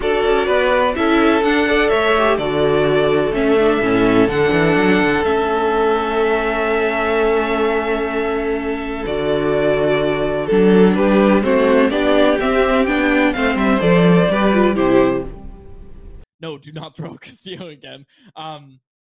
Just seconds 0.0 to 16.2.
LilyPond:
<<
  \new Staff \with { instrumentName = "violin" } { \time 4/4 \tempo 4 = 126 d''2 e''4 fis''4 | e''4 d''2 e''4~ | e''4 fis''2 e''4~ | e''1~ |
e''2. d''4~ | d''2 a'4 b'4 | c''4 d''4 e''4 g''4 | f''8 e''8 d''2 c''4 | }
  \new Staff \with { instrumentName = "violin" } { \time 4/4 a'4 b'4 a'4. d''8 | cis''4 a'2.~ | a'1~ | a'1~ |
a'1~ | a'2. g'4 | fis'4 g'2. | c''2 b'4 g'4 | }
  \new Staff \with { instrumentName = "viola" } { \time 4/4 fis'2 e'4 d'8 a'8~ | a'8 g'8 fis'2 cis'8 d'8 | cis'4 d'2 cis'4~ | cis'1~ |
cis'2. fis'4~ | fis'2 d'2 | c'4 d'4 c'4 d'4 | c'4 a'4 g'8 f'8 e'4 | }
  \new Staff \with { instrumentName = "cello" } { \time 4/4 d'8 cis'8 b4 cis'4 d'4 | a4 d2 a4 | a,4 d8 e8 fis8 d8 a4~ | a1~ |
a2. d4~ | d2 fis4 g4 | a4 b4 c'4 b4 | a8 g8 f4 g4 c4 | }
>>